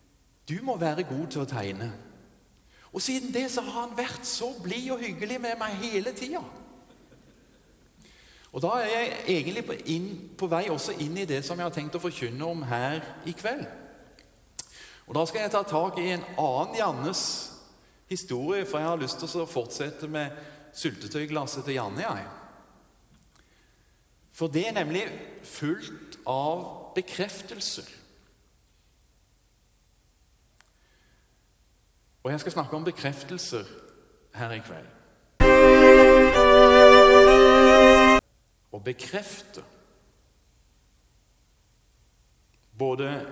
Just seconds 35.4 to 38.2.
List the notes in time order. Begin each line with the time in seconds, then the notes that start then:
35.40 C4 D#4 G4 C5
36.32 B3 G4 D5
37.26 C4 D#5
37.76 C5